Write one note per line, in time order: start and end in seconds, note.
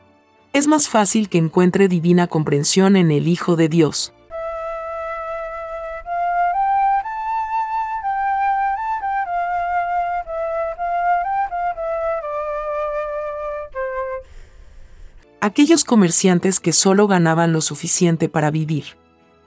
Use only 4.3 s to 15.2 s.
4.30 6.04 E5
6.04 6.52 F5
6.52 7.02 G5
7.02 8.01 A5
8.01 8.76 G5
8.76 9.00 A5
9.01 9.25 G5
9.25 10.24 F5
10.25 10.75 E5
10.77 11.23 F5
11.23 11.48 G5
11.49 11.74 F5
11.75 12.21 E5
12.21 13.69 D5
13.73 14.23 C5